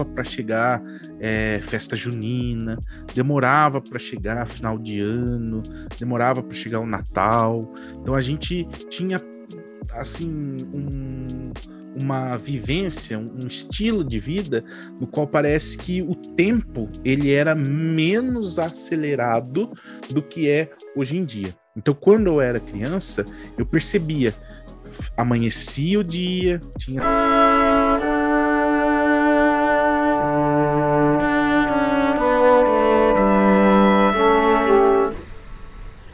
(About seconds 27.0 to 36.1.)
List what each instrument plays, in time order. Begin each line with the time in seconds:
27.00 cello C#4, trombone E4, saxophone A4, oboe E5
27.98 cello D4, trombone D4, oboe F#5
30.21 cello D3
31.20 cello D4
31.68 cello C#4
32.16 cello B3, saxophone B4
32.66 cello A3
33.15 cello G3, oboe E5
34.12 cello A3, trombone C#4, saxophone A4
34.63 saxophone G4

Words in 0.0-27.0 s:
para chegar é, festa junina, demorava para chegar final de ano, demorava para chegar o Natal. Então a gente tinha assim um, uma vivência, um estilo de vida no qual parece que o tempo ele era menos acelerado do que é hoje em dia. Então, quando eu era criança, eu percebia amanhecia o dia, tinha